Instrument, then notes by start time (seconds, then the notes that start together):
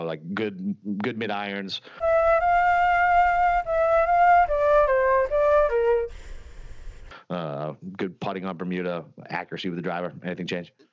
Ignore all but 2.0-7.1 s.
flute
2.00 E5
2.40 F5
3.65 E5
4.06 F5
4.48 D5
4.86 C5
5.30 D5
5.69 A#4